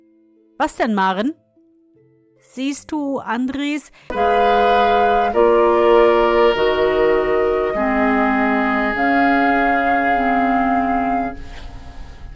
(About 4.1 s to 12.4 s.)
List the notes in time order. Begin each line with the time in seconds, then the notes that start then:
4.10 G#3 G#4 B4 F5
5.33 A#3 F4 A#4 D5
6.54 D#3 F#4 D#5
7.73 G#3 C4 G#4
8.93 C#3 C#4 F5
10.13 C4